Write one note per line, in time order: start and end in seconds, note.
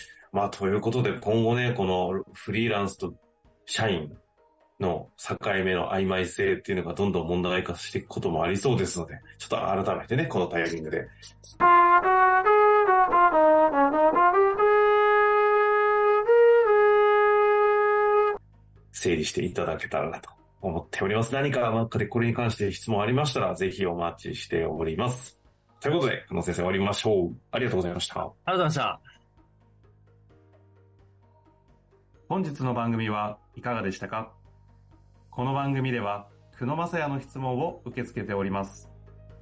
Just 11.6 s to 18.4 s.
11.60 12.02 F4
12.03 12.44 F#4
12.44 12.86 G#4
12.86 13.08 F#4
13.11 13.32 F4
13.32 13.71 D#4
13.71 13.92 C#4
13.92 14.13 D#4
14.14 14.33 F4
14.33 14.54 G4
14.58 16.25 G#4
16.25 16.65 A#4
16.65 18.34 G#4